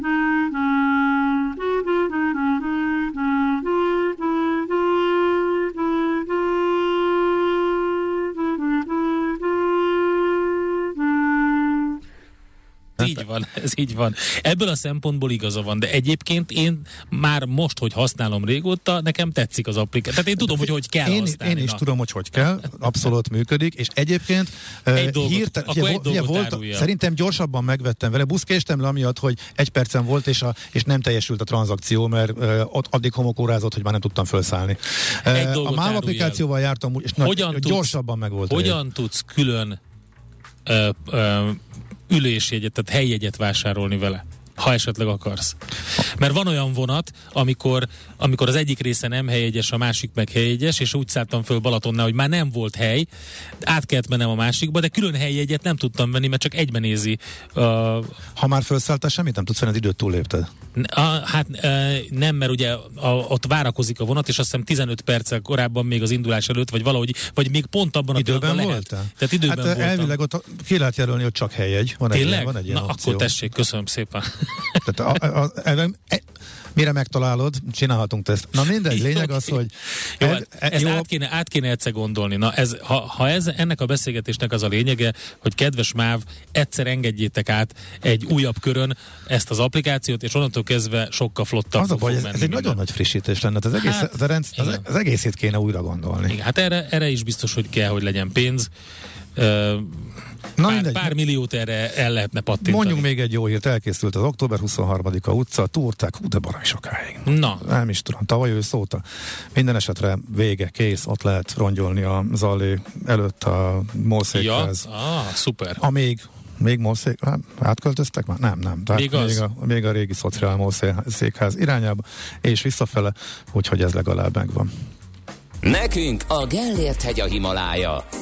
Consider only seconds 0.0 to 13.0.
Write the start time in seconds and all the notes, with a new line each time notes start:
0.00 D#4
0.50 C#4
1.57 F#4
1.83 F4
2.09 D#4
2.33 C#4
2.59 D#4
3.12 C#4
3.62 F4
4.18 E4
4.67 F4
5.73 E4
6.26 F4
8.34 E4
8.57 D4
8.86 E4
9.39 F4
10.94 D4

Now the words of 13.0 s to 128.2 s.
Ez így van, ez így van. Ebből a szempontból igaza van, de egyébként én már most, hogy használom régóta, nekem tetszik az applikáció. Tehát én tudom, hogy hogy kell én, használni. Én is na. tudom, hogy hogy kell, abszolút működik, és egyébként egy dolgot, hirtel, akkor ugye, egy ugye volt, szerintem gyorsabban megvettem vele, buszkéstem le amiatt, hogy egy percen volt, és, a, és nem teljesült a tranzakció, mert uh, ott addig homokórázott, hogy már nem tudtam felszállni. Uh, a MÁV applikációval jártam amúgy, és hogyan nagy, tudsz, gyorsabban meg volt. Hogyan helye. tudsz külön ö, ö, ülésjegyet, tehát helyjegyet vásárolni vele? ha esetleg akarsz. Mert van olyan vonat, amikor, amikor az egyik része nem helyegyes, a másik meg helyegyes, és úgy szálltam föl Balatonnál, hogy már nem volt hely, át kellett mennem a másikba, de külön helyjegyet nem tudtam venni, mert csak egyben nézi. Uh, ha már felszálltál semmit, nem tudsz venni, időt túlépted? A, hát uh, nem, mert ugye a, ott várakozik a vonat, és azt hiszem 15 perccel korábban még az indulás előtt, vagy valahogy, vagy még pont abban a időben lehet. Tehát időben hát, voltam. elvileg ott ki lehet jelölni, hogy csak helyjegy. Van Tényleg? Egy, van egy Na opció. akkor tessék, köszönöm szépen. Tehát a, a, a, e, mire megtalálod, csinálhatunk ezt. Na mindegy, lényeg az, hogy... Jó, hát e, ezt jó. Át, kéne, át kéne egyszer gondolni. Na ez, ha, ha ez, ennek a beszélgetésnek az a lényege, hogy kedves MÁV, egyszer engedjétek át egy újabb körön ezt az applikációt, és onnantól kezdve sokkal flottabb Az a baj, ez, ez egy nagyon nagy frissítés lenne. Az, egész, hát, az, rendszer, az, az egészét kéne újra gondolni. Igen, hát erre, erre is biztos, hogy kell, hogy legyen pénz. Uh, Na pár, mindegy. pár milliót erre el lehetne pattintani. Mondjunk még egy jó hírt, elkészült az október 23-a utca, túrták, hú de barai sokáig. Na. Nem is tudom, tavaly ősz óta. Minden esetre vége, kész, ott lehet rongyolni a Zalé előtt a Mószékhez. Ja, ah, szuper. Amíg még Mószék, hát, átköltöztek már? Nem, nem. Tehát még, még, a, még a régi szociál székház irányába, és visszafele, úgyhogy ez legalább megvan. Nekünk a Gellért hegy a Himalája.